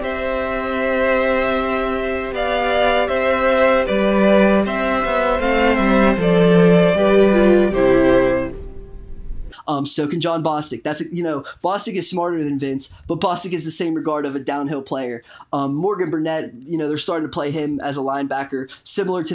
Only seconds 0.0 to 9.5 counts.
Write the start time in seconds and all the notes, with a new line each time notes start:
0.00 C4 G4 C5 E5
2.31 B3 D5 F5
3.08 C4 C5 E5
3.85 G3 B4 D5
4.65 C4 C5 E5
5.04 B3
5.39 A3 C4 F5
5.75 G3 E5
6.16 F3 A4 D5
6.94 G3 G4 B4
7.33 F4
7.70 C3 E4 G4 C5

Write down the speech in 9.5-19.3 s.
Um, so can Jon Bostic. That's, you know, Bostic is smarter than Vince, but Bostic is the same regard of a downhill player. Um, Morgan Burnett, you know, they're starting to play him as a linebacker, similar to